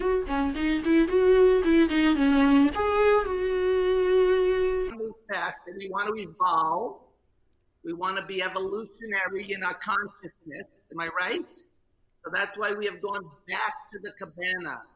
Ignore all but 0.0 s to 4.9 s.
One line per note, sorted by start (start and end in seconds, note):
0.00 0.26 F#4
0.26 0.54 C#4
0.55 0.82 D#4
0.85 1.08 E4
1.08 1.62 F#4
1.64 1.89 E4
1.89 2.15 D#4
2.15 2.70 C#4
2.74 3.25 G#4
3.25 4.88 F#4